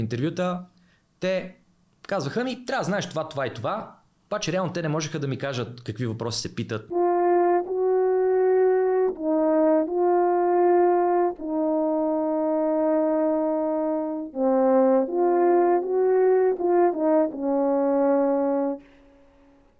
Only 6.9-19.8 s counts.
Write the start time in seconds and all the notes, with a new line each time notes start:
6.90 F4
7.66 F#4
9.15 D#4
9.87 F4
11.38 D#4
14.33 C4
15.07 F4
15.82 F#4
16.58 F4
16.93 D#4
17.31 C#4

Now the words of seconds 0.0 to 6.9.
интервюта, те казваха ми, трябва да знаеш това, това и това. Обаче реално те не можеха да ми кажат какви въпроси се питат,